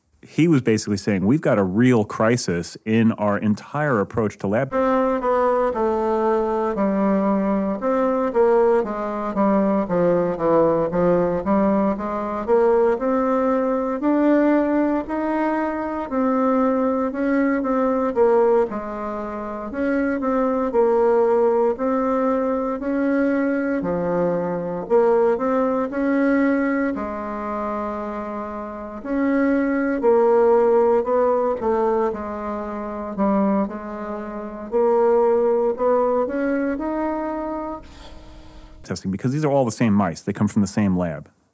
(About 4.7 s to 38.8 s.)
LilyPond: \new Staff \with { instrumentName = "bassoon" } { \time 4/4 \tempo 4 = 58 c'8 b8 a4 g4 c'8 ais8 | gis8 g8 f8 e8 f8 g8 gis8 ais8 | c'4 d'4 dis'4 c'4 | cis'8 c'8 ais8 gis4 cis'8 c'8 ais8~ |
ais8 c'4 cis'4 f4 ais8 | c'8 cis'4 gis2 cis'8~ | cis'8 ais4 b8 a8 gis4 g8 | gis4 ais4 b8 cis'8 dis'4 | }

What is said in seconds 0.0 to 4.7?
he was basically saying we've got a real crisis in our entire approach to lab